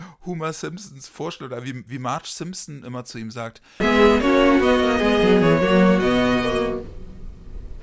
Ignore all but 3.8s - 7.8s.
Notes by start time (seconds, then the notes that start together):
3.80 G#3 B3 G#4 E5
4.20 A#3 C#4 F#4 C#5
4.60 B3 D#5
4.80 A#3
4.98 G#3 G#4
5.22 F#3
5.41 E3 C#5
5.61 F#3 A#3 F#4
5.99 B2 B3 D#5
6.43 A#3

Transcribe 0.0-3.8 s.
Homer Simpsons Vorstellung, oder wie, wie Marge Simpson immer zu ihm sagt,